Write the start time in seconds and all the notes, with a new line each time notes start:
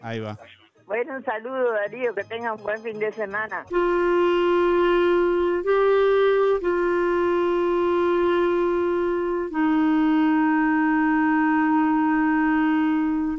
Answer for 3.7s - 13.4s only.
3.70 F4
5.64 G4
6.61 F4
9.50 D#4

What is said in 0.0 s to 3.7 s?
Ahí va. Bueno, un saludo, Darío, que tenga un buen fin de semana.